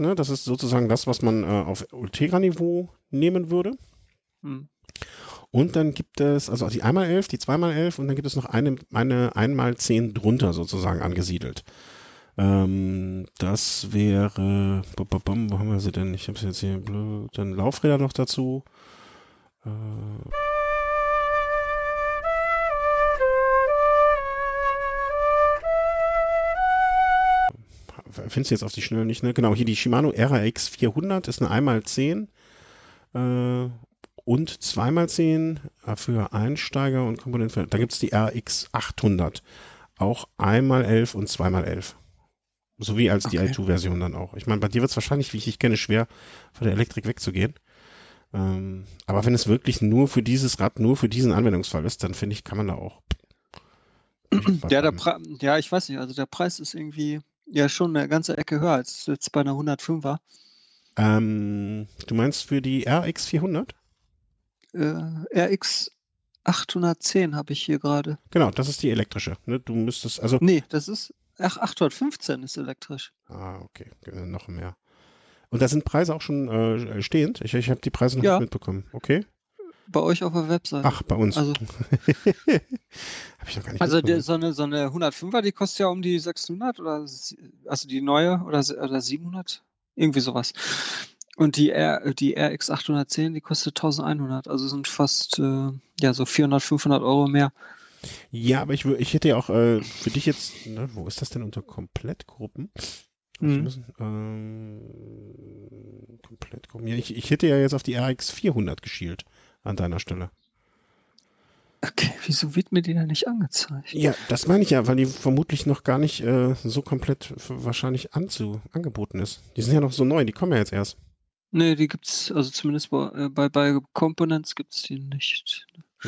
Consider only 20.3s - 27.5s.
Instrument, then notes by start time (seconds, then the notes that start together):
flute
20.31 D5
22.22 E5
22.69 D5
23.19 C5
23.67 D5
24.15 C#5
25.10 D5
25.62 E5
26.54 F#5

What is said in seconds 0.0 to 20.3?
Ne? Das ist sozusagen das, was man äh, auf Ultegra-Niveau nehmen würde. Hm. Und dann gibt es, also die einmal elf, die zweimal elf und dann gibt es noch eine, eine einmal zehn drunter sozusagen angesiedelt. Ähm, das wäre, wo haben wir sie denn? Ich habe sie jetzt hier, dann Laufräder noch dazu. Äh,